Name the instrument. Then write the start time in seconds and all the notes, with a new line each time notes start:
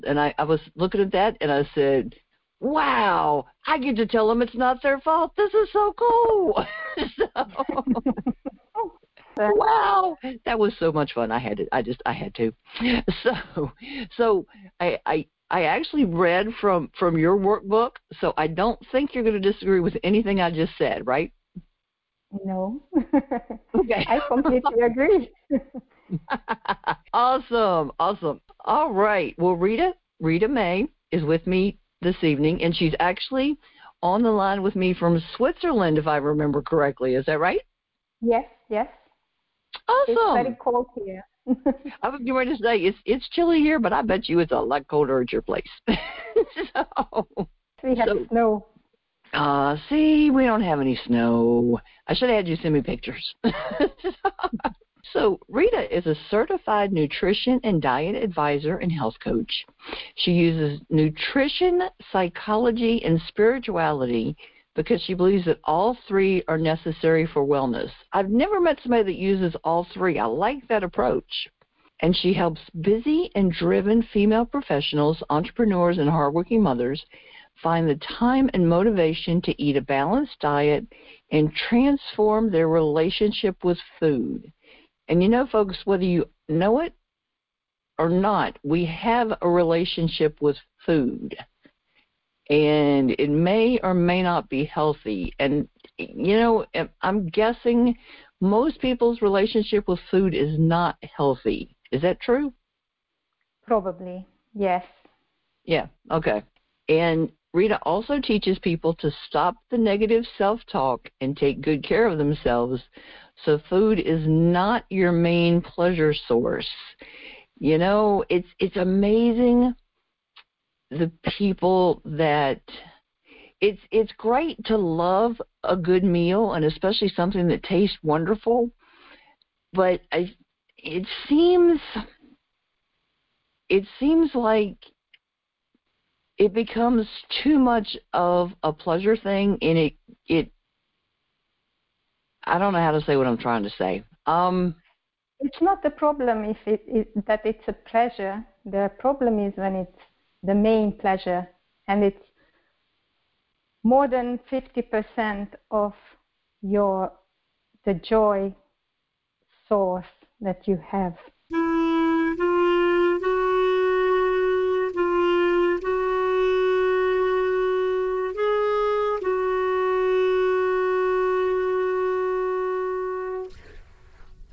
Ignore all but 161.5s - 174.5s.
clarinet
161.50 E4
162.36 F4
163.20 F#4
164.93 F4
165.81 F#4
168.34 G#4
169.21 F#4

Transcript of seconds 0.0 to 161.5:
And I I was looking at that and I said, wow, I get to tell them it's not their fault. This is so cool. so, wow, that was so much fun. I had to. I just I had to. So so I I I actually read from from your workbook, so I don't think you're going to disagree with anything I just said, right? No. okay. I completely agree. awesome, awesome. All right. Well, Rita Rita May is with me this evening, and she's actually on the line with me from Switzerland, if I remember correctly. Is that right? Yes, yes. Awesome. It's very cold here. I was going to say it's it's chilly here, but I bet you it's a lot colder at your place. so, we have so, snow. Uh, see, we don't have any snow. I should have had you send me pictures. So, Rita is a certified nutrition and diet advisor and health coach. She uses nutrition, psychology, and spirituality because she believes that all three are necessary for wellness. I've never met somebody that uses all three. I like that approach. and she helps busy and driven female professionals, entrepreneurs, and hardworking mothers find the time and motivation to eat a balanced diet and transform their relationship with food. And you know, folks, whether you know it or not, we have a relationship with food. And it may or may not be healthy. And, you know, I'm guessing most people's relationship with food is not healthy. Is that true? Probably, yes. Yeah, okay. And Rita also teaches people to stop the negative self talk and take good care of themselves so food is not your main pleasure source. You know, it's it's amazing the people that it's it's great to love a good meal and especially something that tastes wonderful, but I it seems it seems like it becomes too much of a pleasure thing and it it I don't know how to say what I'm trying to say. Um it's not the problem if it, it that it's a pleasure. The problem is when it's the main pleasure and it's more than 50% of your the joy source that you have.